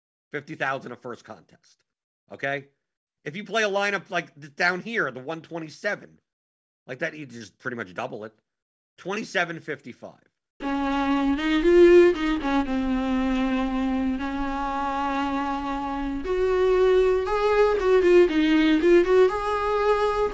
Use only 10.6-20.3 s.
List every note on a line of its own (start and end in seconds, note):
10.62 11.37 C#4
11.37 11.63 D#4
11.63 12.14 F4
12.14 12.39 D#4
12.41 12.65 C#4
12.65 14.18 C4
14.18 16.23 C#4
16.24 17.26 F#4
17.26 17.77 G#4
17.79 18.02 F#4
18.02 18.28 F4
18.29 18.80 D#4
18.81 19.05 F4
19.05 19.29 F#4
19.29 20.31 G#4